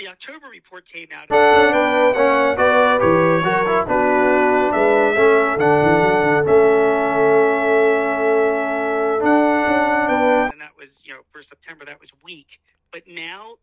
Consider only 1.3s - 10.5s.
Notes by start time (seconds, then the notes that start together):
1.30 D4 A4 F#5
1.53 C#4
1.72 B3 B4 G5
2.14 A#3 C#4 C#5 F#5
2.57 B3 F#4 B4 D5
2.99 E3 G4 C#5
3.43 F#3 F#4 A#4
3.66 E4
3.86 B3 D4 F#4 B4
4.72 G#3 B4 E5
5.14 A3 C#4 A4
5.57 D3 D4 F#5
5.82 E3
6.02 F#3
6.23 D3
6.43 A3 C#4 E5
9.20 D4 F#5
9.67 C#4
10.07 B3 B4 G5